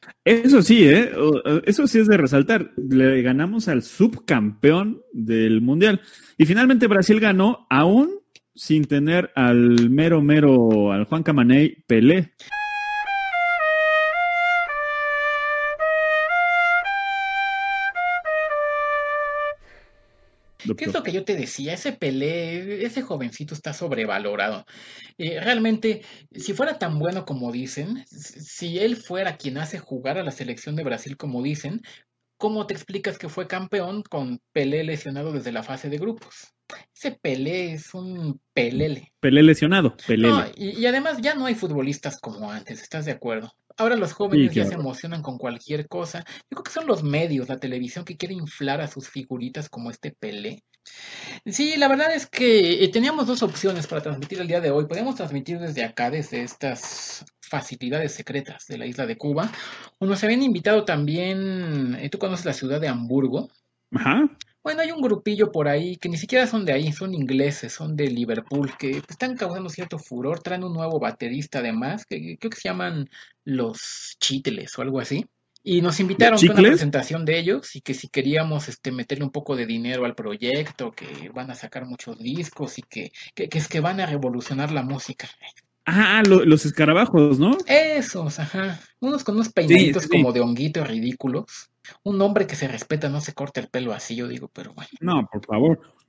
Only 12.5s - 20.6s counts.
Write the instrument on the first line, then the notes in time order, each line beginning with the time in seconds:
trumpet
12.50 G#5
13.06 G5
13.32 F5
13.59 D#5
14.12 F5
14.67 D5
15.79 D#5
16.28 F5
16.84 G5
17.94 F5
18.24 D#5
18.49 D5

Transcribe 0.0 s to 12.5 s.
Eso sí, ¿eh? Eso sí es de resaltar. Le ganamos al subcampeón del mundial. Y finalmente Brasil ganó aún sin tener al mero mero, al Juan Camaney Pelé.